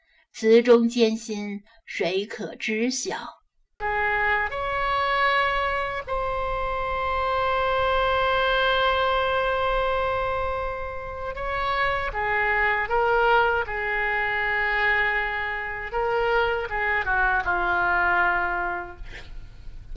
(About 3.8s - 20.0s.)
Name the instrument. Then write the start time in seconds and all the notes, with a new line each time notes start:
oboe
3.80 G#4
4.50 C#5
6.07 C5
11.35 C#5
12.13 G#4
12.88 A#4
13.66 G#4
15.92 A#4
16.69 G#4
17.05 F#4
17.44 F4